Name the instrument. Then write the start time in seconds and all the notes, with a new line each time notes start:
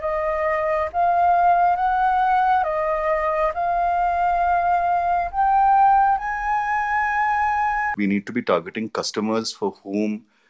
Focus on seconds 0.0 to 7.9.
flute
0.00 D#5
0.92 F5
1.75 F#5
2.63 D#5
3.54 F5
5.31 G5
6.18 G#5